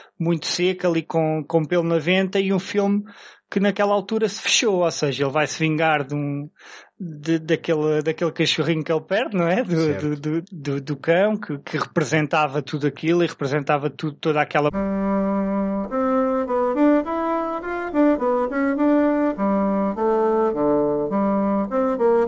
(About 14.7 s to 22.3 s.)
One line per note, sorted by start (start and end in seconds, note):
14.72 15.89 G3
15.89 16.46 C4
16.46 16.74 B3
16.74 17.03 D4
17.04 17.62 E4
17.62 17.91 F4
17.93 18.18 D4
18.18 18.47 B3
18.49 18.76 C#4
18.76 19.34 D4
19.37 19.95 G3
19.95 20.53 A3
20.53 21.09 D3
21.09 21.67 G3
21.70 21.98 C4
21.98 22.27 A#3